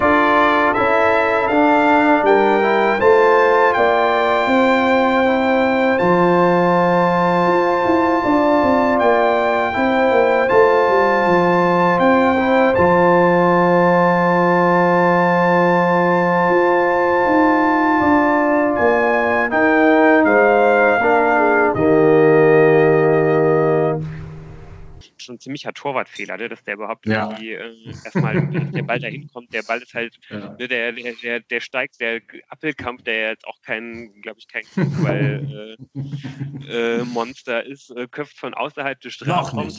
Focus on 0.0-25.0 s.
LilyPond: <<
  \new Staff \with { instrumentName = "trumpet" } { \time 4/4 \tempo 4 = 80 d''4 e''4 f''4 g''4 | a''4 g''2. | a''1 | g''2 a''2 |
g''4 a''2.~ | a''1~ | a''4 gis''4 g''4 f''4~ | f''4 dis''2. | }
  \new Staff \with { instrumentName = "horn" } { \time 4/4 a'2. ais'4 | c''4 d''4 c''2~ | c''2. d''4~ | d''4 c''2.~ |
c''1~ | c''1 | d''2 ais'4 c''4 | ais'8 gis'8 g'2. | }
  \new Staff \with { instrumentName = "trombone" } { \time 4/4 f'4 e'4 d'4. e'8 | f'2. e'4 | f'1~ | f'4 e'4 f'2~ |
f'8 e'8 f'2.~ | f'1~ | f'2 dis'2 | d'4 ais2. | }
  \new Staff \with { instrumentName = "tuba" } { \time 4/4 d'4 cis'4 d'4 g4 | a4 ais4 c'2 | f2 f'8 e'8 d'8 c'8 | ais4 c'8 ais8 a8 g8 f4 |
c'4 f2.~ | f2 f'4 dis'4 | d'4 ais4 dis'4 gis4 | ais4 dis2. | }
>>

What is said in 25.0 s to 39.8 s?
schon ein ziemlicher Torwartfehler, ne? dass der überhaupt ja. irgendwie äh, erstmal der Ball dahin kommt. Der Ball ist halt, ja. ne, der, der, der, der steigt, der Appelkampf, der jetzt auch kein, glaube ich, kein Fußball-Monster äh, äh, ist, äh, köpft von außerhalb des Strafraums.